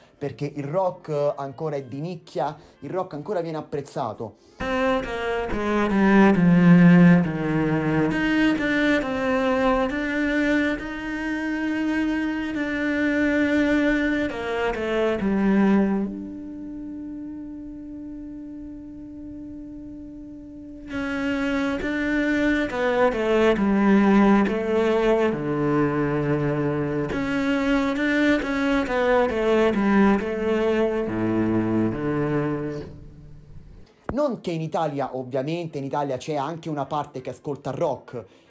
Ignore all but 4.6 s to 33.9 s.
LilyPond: \new Staff \with { instrumentName = "cello" } { \time 4/4 \tempo 4 = 68 c'8 ais8 gis8 g8 f4 dis4 | dis'8 d'8 c'4 d'4 dis'4~ | dis'4 d'2 ais8 a8 | g4 d'2.~ |
d'2~ d'8 cis'4 d'8~ | d'8 b8 a8 g4 a4 d8~ | d4. cis'4 d'8 cis'8 b8 | a8 g8 a4 a,4 d4 | }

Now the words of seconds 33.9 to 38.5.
Non che in Italia, ovviamente in Italia c'è anche una parte che ascolta rock,